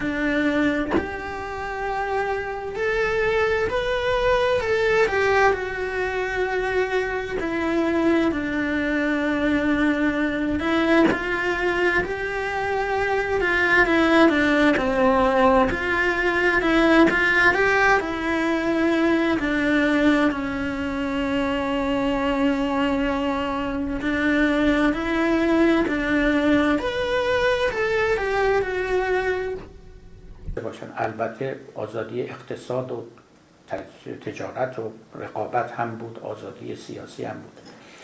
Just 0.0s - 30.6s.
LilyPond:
\new Staff \with { instrumentName = "cello" } { \time 4/4 \tempo 4 = 65 d'4 g'2 a'4 | b'4 a'8 g'8 fis'2 | e'4 d'2~ d'8 e'8 | f'4 g'4. f'8 e'8 d'8 |
c'4 f'4 e'8 f'8 g'8 e'8~ | e'4 d'4 cis'2~ | cis'2 d'4 e'4 | d'4 b'4 a'8 g'8 fis'4 | }